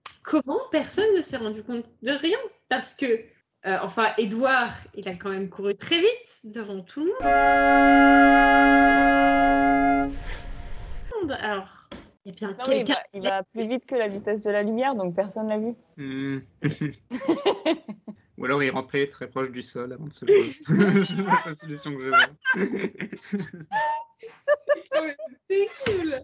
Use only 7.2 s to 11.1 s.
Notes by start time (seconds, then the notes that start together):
7.20 C#4 G#4 F5
8.94 C#3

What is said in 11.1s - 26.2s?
monde. Alors, il y a bien Non, mais il, quelqu'un. va, il va plus vite que la vitesse de la lumière, donc personne l'a vu. Hmm. Ou alors il rentrait très proche du sol avant de se lever. C'est la solution que je vois. C'est cool.